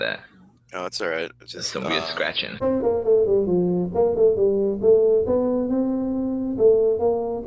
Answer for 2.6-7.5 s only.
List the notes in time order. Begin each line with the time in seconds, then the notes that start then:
2.60 C4
2.82 A#3
3.04 A3
3.26 G3
3.46 F3
3.94 A#3
4.15 A3
4.35 G3
4.81 A3
5.26 B3
5.69 C4
6.58 A3
6.99 A#3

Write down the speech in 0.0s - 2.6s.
that. No, it's all right. It's just some weird uh, scratching